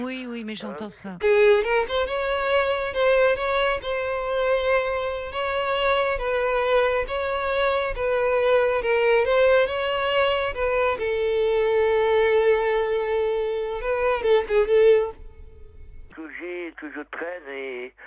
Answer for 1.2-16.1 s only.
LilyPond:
\new Staff \with { instrumentName = "violin" } { \time 4/4 \tempo 4 = 138 gis'4 ais'8 c''8 cis''2 | c''4 cis''4 c''2~ | c''4. cis''2 b'8~ | b'4. cis''2 b'8~ |
b'4. ais'4 c''4 cis''8~ | cis''4. b'4 a'4.~ | a'1~ | a'4 b'4 a'8 gis'8 a'4 | }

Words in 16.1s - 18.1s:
Que j'ai, que je traîne et.